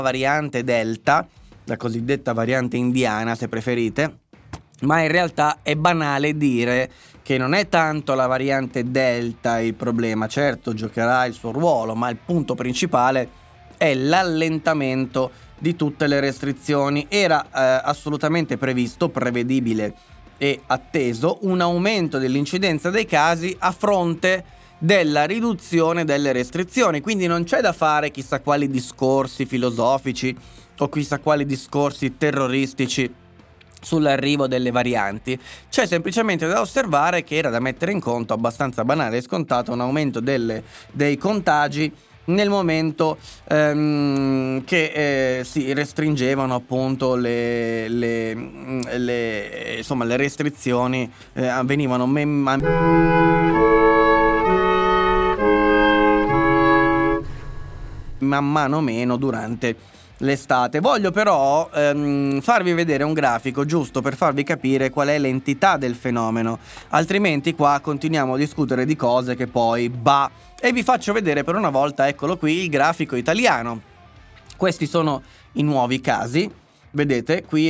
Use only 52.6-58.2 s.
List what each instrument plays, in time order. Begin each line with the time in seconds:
52.60 tuba E3, clarinet E4, flute G#4, oboe B4
53.51 tuba A3, flute A4, oboe C#5
54.43 tuba F#3, clarinet F#4, oboe D#5
55.36 tuba G#3, clarinet D#4, flute G#4, oboe C5
56.27 tuba C#3, clarinet E4, oboe C#5